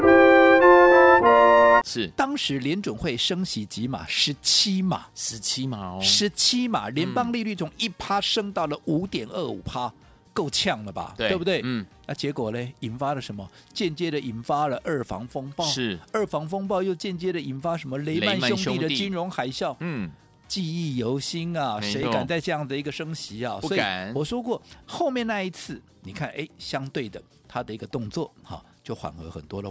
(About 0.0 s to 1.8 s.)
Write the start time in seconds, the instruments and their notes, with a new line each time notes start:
0.00 tuba E4, trombone G4, horn C5, trumpet G5
0.59 trombone F4, tuba F4, trumpet A5
0.90 trombone E4
1.21 tuba A#3, trombone F4, horn D5, trumpet A#5